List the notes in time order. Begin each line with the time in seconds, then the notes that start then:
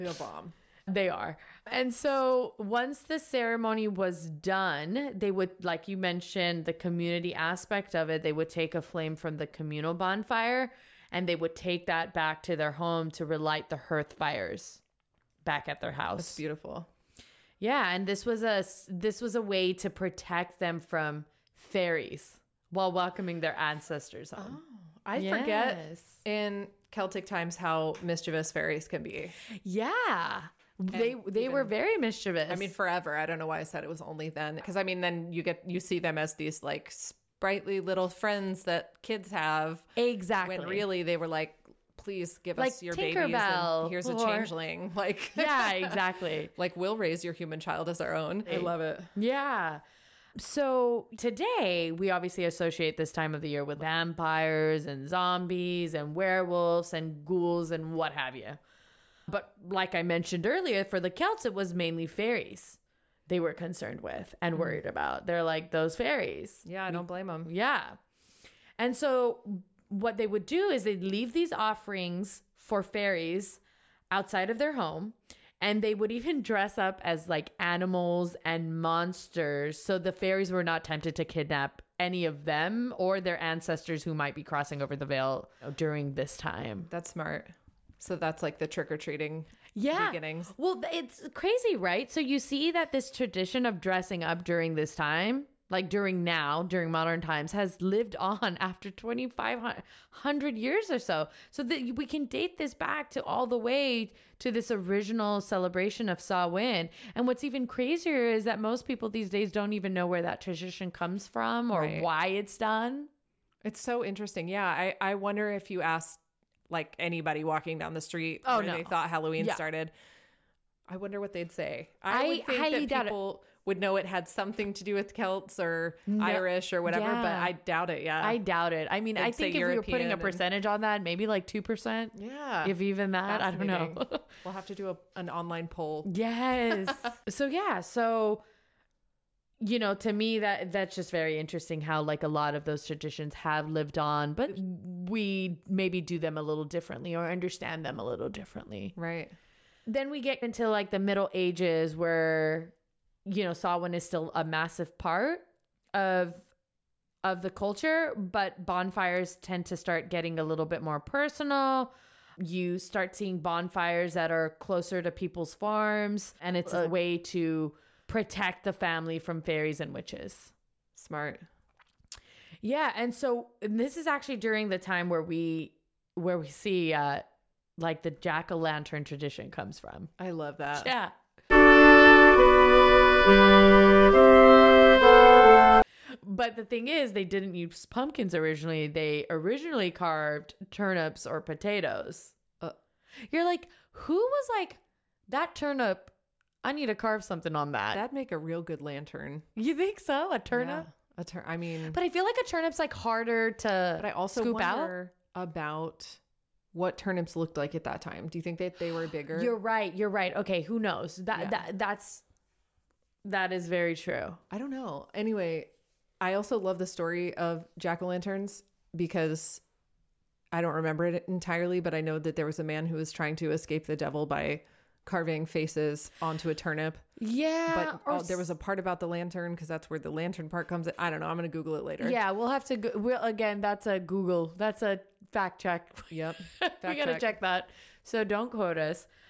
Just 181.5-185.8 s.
181.50 D4 F#4 A4 D5
182.35 B3 B4
183.23 G3 G4
184.12 C4 C5 E5
184.99 B3 A4 F#5
185.42 A3